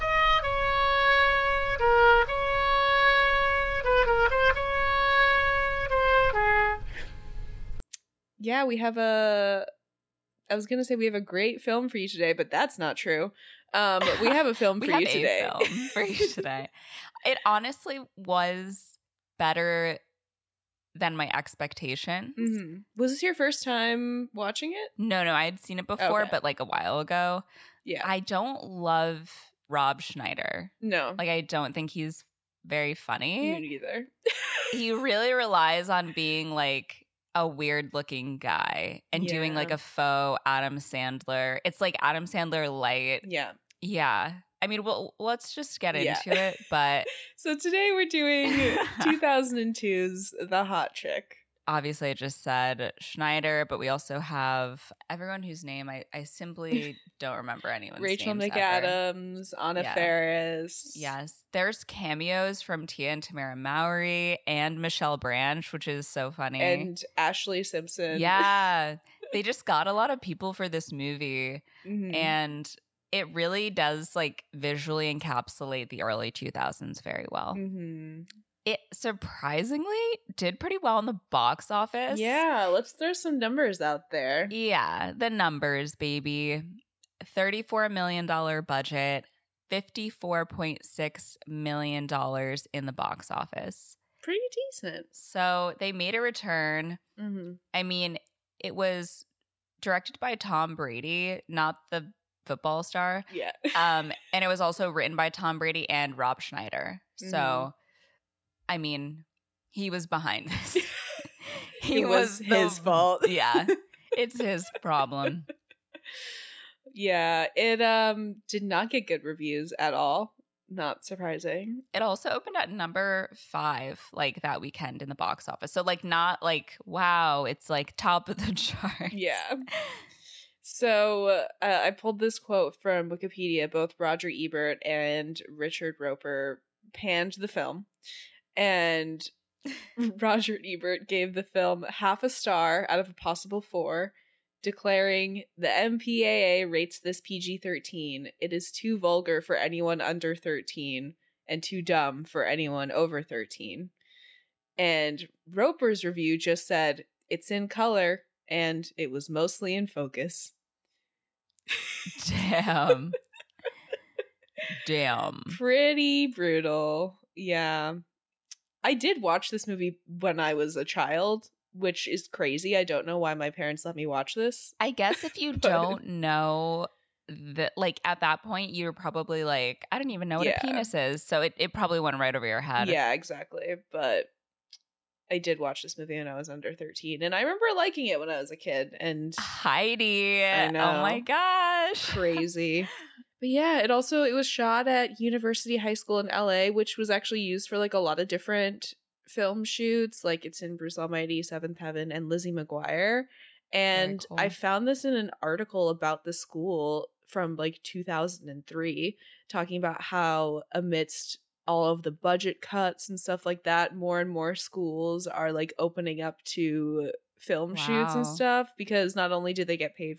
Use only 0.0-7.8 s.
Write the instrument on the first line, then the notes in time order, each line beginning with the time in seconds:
oboe
0.00 D#5
0.42 C#5
1.79 A#4
2.27 C#5
3.84 B4
4.06 A#4
4.30 C5
4.55 C#5
5.89 C5
6.33 G#4